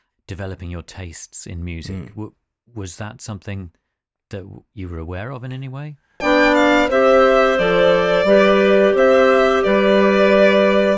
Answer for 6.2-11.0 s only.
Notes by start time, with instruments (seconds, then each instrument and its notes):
6.20 bassoon B3, clarinet D4 D5, violin G5
6.54 violin F5
6.88 bassoon C4, clarinet G4 C5, violin E5
7.57 bassoon F3, clarinet A4, violin D5
8.24 bassoon G3, clarinet G4 B4
8.94 bassoon C4, clarinet C5, violin E5
9.63 bassoon G3, clarinet B4, violin D5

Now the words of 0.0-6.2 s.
developing your tastes in music, Mm. w- was that something that w- you were aware of in any way?